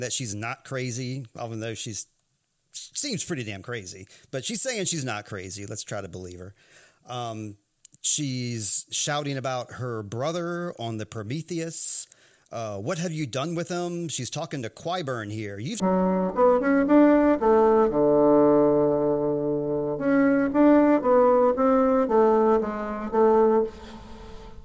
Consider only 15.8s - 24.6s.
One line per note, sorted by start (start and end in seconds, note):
15.80 16.32 F#3
16.35 16.59 B3
16.59 16.86 C#4
16.86 17.38 D4
17.40 17.89 A3
17.89 19.98 D3
19.98 20.50 C#4
20.53 21.01 D4
21.01 21.53 B3
21.55 22.08 C4
22.08 22.60 A3
22.61 23.11 G#3
23.11 23.63 A3